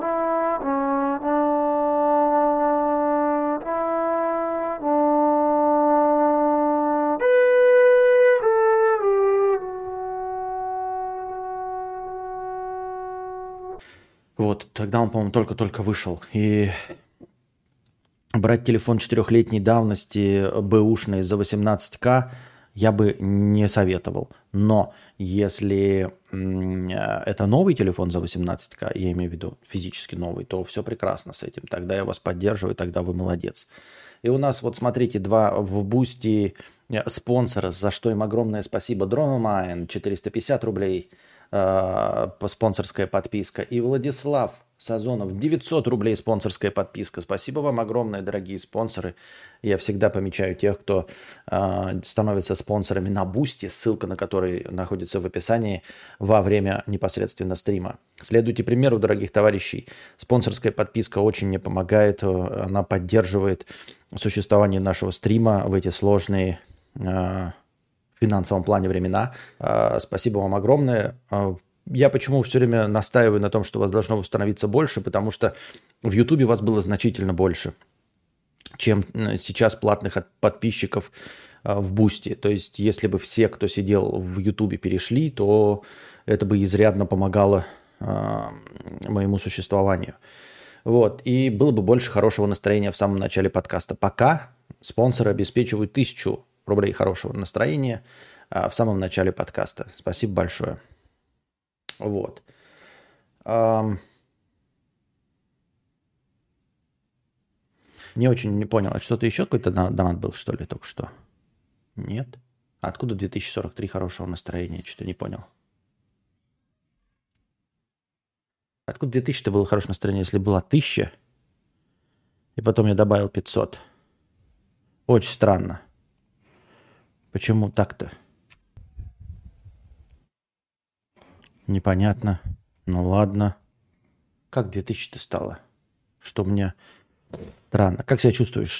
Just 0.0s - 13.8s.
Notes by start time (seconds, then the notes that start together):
0.00 E4
0.61 C#4
1.20 D4
3.61 E4
4.80 D4
7.20 B4
8.41 A4
8.99 G4
9.60 F#4